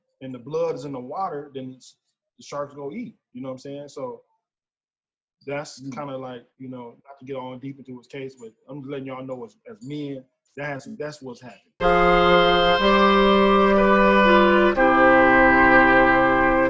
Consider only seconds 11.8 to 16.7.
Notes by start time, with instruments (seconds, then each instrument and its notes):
11.80 bassoon F3, clarinet G#4, oboe C5, flute F5
12.78 bassoon G3, clarinet G4, flute D5
13.76 oboe B4
14.24 clarinet F4
14.73 bassoon C3, clarinet E4, oboe G4, flute C5